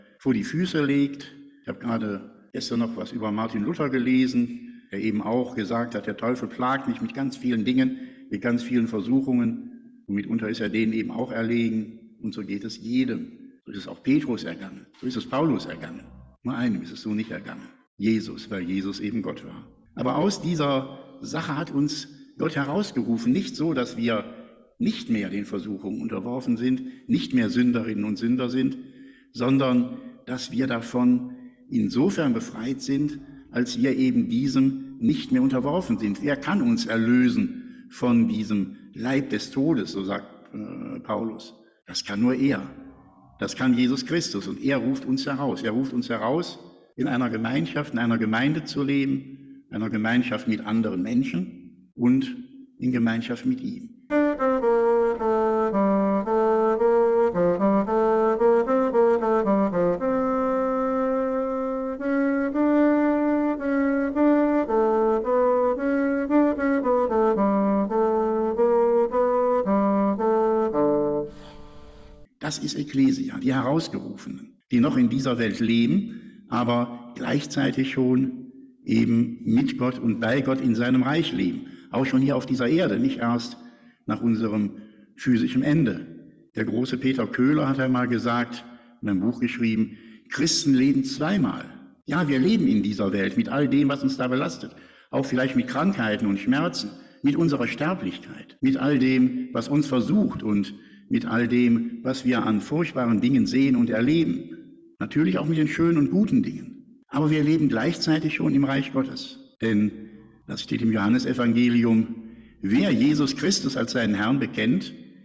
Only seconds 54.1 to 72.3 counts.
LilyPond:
\new Staff \with { instrumentName = "bassoon" } { \time 4/4 \tempo 4 = 112 d'8 c'8 ais4 a4 g4 | a4 ais4 f8 g8 a4 | ais8 c'8 ais8 a8 g8 f8 c'4~ | c'2~ c'8. cis'4 d'16~ |
d'4.~ d'16 cis'4 d'4 a16~ | a8. b4 cis'4 d'8 cis'8 b16~ | b16 a8 g4 a4~ a16 ais4 | b4 g4 a4 d4 | }